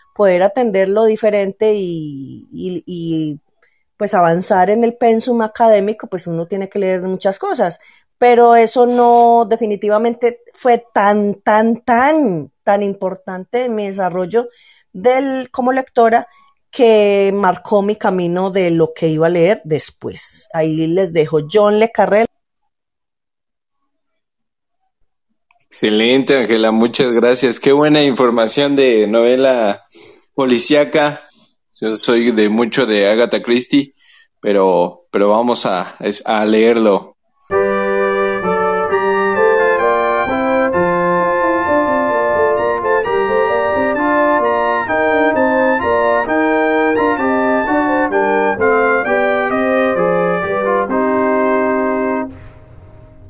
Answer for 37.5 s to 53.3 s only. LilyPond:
<<
  \new Staff \with { instrumentName = "trumpet" } { \time 4/4 \tempo 4 = 130 d''2. ais''4 | a''4 g''2 a''4~ | a''2. ais''8 a''8 | ais''2 a''4 ais''4 |
g''4 a''4 ais''4 g''4~ | g''8 ais''8 a''2 g''4 | f''4 g''4 dis''4 d''4~ | d''4 c''2. | }
  \new Staff \with { instrumentName = "horn" } { \time 4/4 b'2 d''2 | c''4 d''4 c''2~ | c''4 d''2~ d''8 c''8 | ais'8 c''8 d''2. |
ais'4 c''4 d''4 ais'4~ | ais'4 dis''4 d''8 c''8 ais'4 | c''4 d''4 c''2 | b'4 g'2. | }
  \new Staff \with { instrumentName = "trombone" } { \time 4/4 g'2 a'4 g'4~ | g'8 f'4. e'4 f'4~ | f'1 | g'2 f'2 |
dis'2 f'4 dis'4~ | dis'8 f'8 g'4 fis'4 d'4 | c'4 g'2 gis'4 | g'8 f'8 dis'2. | }
  \new Staff \with { instrumentName = "tuba" } { \time 4/4 g2 fis4 g4 | a4 ais4 c'4 f4 | f'8 e'8 d'8 c'8 ais8 a8 ais8 a8 | g8 a8 ais8 c'8 d'4 ais4 |
dis'8 d'8 c'4 ais4 dis'4~ | dis'8 d'8 c'4 d'4 g4 | a4 b4 c'4 f4 | g4 c'2. | }
>>